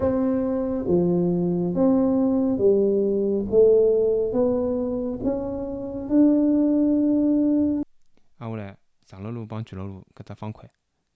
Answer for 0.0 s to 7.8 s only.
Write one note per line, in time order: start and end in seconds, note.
0.00 0.85 C4
0.87 1.74 F3
1.74 2.58 C4
2.58 3.45 G3
3.50 4.32 A3
4.32 5.19 B3
5.23 6.09 C#4
6.09 7.83 D4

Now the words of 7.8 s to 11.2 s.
挨下来长乐路帮巨乐路搿只方块，